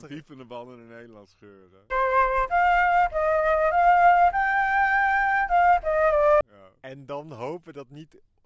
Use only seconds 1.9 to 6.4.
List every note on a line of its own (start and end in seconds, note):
1.90 2.48 C5
2.49 3.09 F5
3.11 3.71 D#5
3.71 4.31 F5
4.32 5.48 G5
5.48 5.78 F5
5.83 6.11 D#5
6.11 6.41 D5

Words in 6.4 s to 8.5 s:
Ja. En dan hopen dat niet